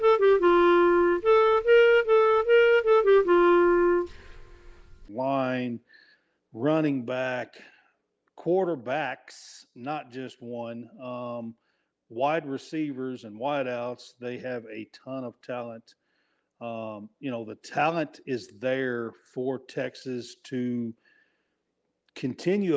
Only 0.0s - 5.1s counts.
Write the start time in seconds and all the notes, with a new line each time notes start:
0.00 A4
0.19 G4
0.39 F4
1.22 A4
1.64 A#4
2.05 A4
2.45 A#4
2.84 A4
3.03 G4
3.24 F4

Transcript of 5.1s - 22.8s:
line running back, quarterbacks, not just one, um, wide receivers and wideouts. They have a ton of talent. Um, you know, the talent is there for Texas to continue